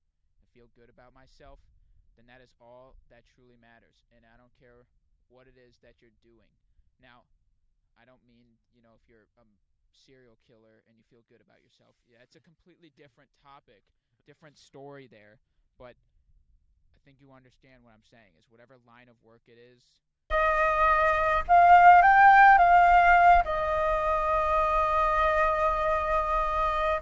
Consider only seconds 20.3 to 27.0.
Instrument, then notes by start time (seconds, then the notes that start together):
flute
20.30 D#5
21.47 F5
22.02 G5
22.58 F5
23.44 D#5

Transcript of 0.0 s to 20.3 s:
and feel good about myself, then that is all that truly matters. And I don't care what it is that you're doing. Now, I don't mean, you know, if you're a serial killer and you feel good about yourself. Yeah, it's a completely different topic, different story there. But think you understand what I'm saying is whatever line of work it is,